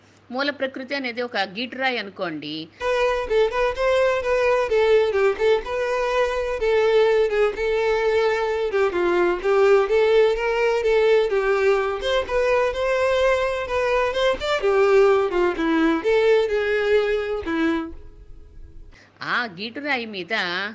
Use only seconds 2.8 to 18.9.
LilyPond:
\new Staff \with { instrumentName = "violin" } { \time 4/4 \tempo 4 = 127 b'4 a'8 b'8 c''4 b'4 | a'4 g'8 a'8 b'2 | a'4. gis'8 a'2~ | a'8 g'8 f'4 g'4 a'4 |
ais'4 a'4 g'4. c''8 | b'4 c''2 b'4 | c''8 d''8 g'4. f'8 e'4 | a'4 gis'2 e'4 | }